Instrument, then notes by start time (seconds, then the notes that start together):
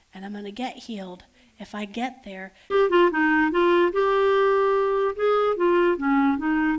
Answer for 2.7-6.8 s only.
clarinet
2.70 G4
2.90 F4
3.11 D#4
3.51 F4
3.92 G4
5.15 G#4
5.56 F4
5.97 C#4
6.37 D#4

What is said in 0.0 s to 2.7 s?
and I'm going to get healed if I get there